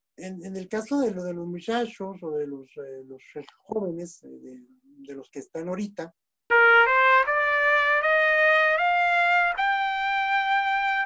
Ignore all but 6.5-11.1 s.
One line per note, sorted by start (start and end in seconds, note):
6.50 6.86 A#4
6.86 7.24 C5
7.26 8.02 D5
8.02 8.77 D#5
8.77 9.53 F5
9.57 11.06 G5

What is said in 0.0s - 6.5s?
en, el caso de, lo, de los muchachos o de los, eh, los jóvenes, de, de, los que están ahorita,